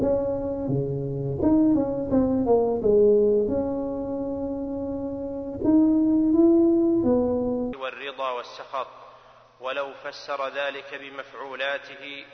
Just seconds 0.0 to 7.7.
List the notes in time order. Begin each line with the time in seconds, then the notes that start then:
0.00 C#4
0.68 C#3
1.41 D#4
1.74 C#4
2.10 C4
2.45 A#3
2.81 G#3
3.48 C#4
5.63 D#4
6.32 E4
7.03 B3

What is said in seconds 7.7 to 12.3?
والرضا والسخط. ولو فسر ذلك بمفعولاته